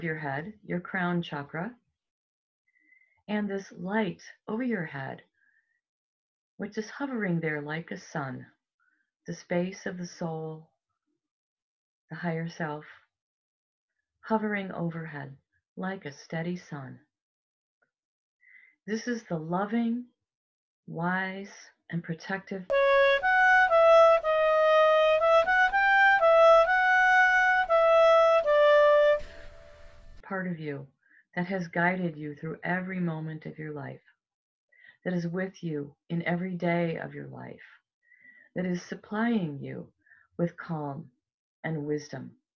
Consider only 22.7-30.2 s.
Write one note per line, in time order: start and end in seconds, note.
22.70 23.20 C#5
23.21 23.69 F#5
23.69 24.19 E5
24.22 25.20 D#5
25.20 25.45 E5
25.45 25.70 F#5
25.71 26.20 G5
26.20 26.66 E5
26.66 27.66 F#5
27.68 28.43 E5
28.44 29.19 D5